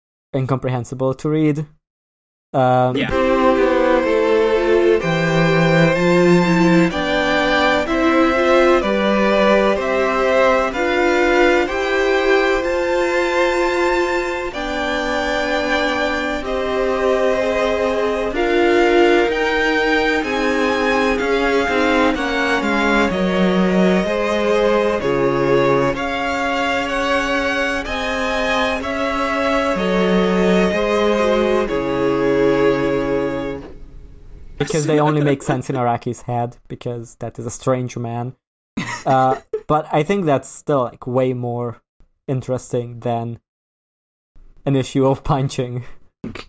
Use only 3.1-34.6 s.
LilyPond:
<<
  \new Staff \with { instrumentName = "violin" } { \time 4/4 \tempo 4 = 63 c''2 g''4 a''4 | g''4 e''4 d''4 e''4 | f''4 g''4 a''2 | g''2 dis''2 |
f''4 g''4 gis''4 f''4 | fis''8 f''8 dis''2 cis''4 | f''4 fis''4 gis''4 e''4 | dis''2 cis''2 | }
  \new Staff \with { instrumentName = "violin" } { \time 4/4 g'4 a'4 c''2 | d''4 c''4 b'4 c''4 | b'4 c''2. | d''2 c''2 |
ais'2 gis'2 | cis''2 c''4 gis'4 | cis''2 dis''4 cis''4~ | cis''4 c''4 gis'2 | }
  \new Staff \with { instrumentName = "viola" } { \time 4/4 e'4. f'8 g'4 f'8 e'8 | d'4 e'8 f'8 g'2 | f'4 g'4 f'2 | d'2 g'4 gis'4 |
f'4 dis'2 cis'8 dis'8 | cis'4 ais'4 gis'4 f'4 | gis'1 | a'4 gis'8 fis'8 e'2 | }
  \new Staff \with { instrumentName = "cello" } { \time 4/4 c'8 b8 a4 e4 f4 | b4 c'4 g4 c'4 | d'4 e'4 f'2 | b2 c'2 |
d'4 dis'4 c'4 cis'8 c'8 | ais8 gis8 fis4 gis4 cis4 | cis'2 c'4 cis'4 | fis4 gis4 cis2 | }
>>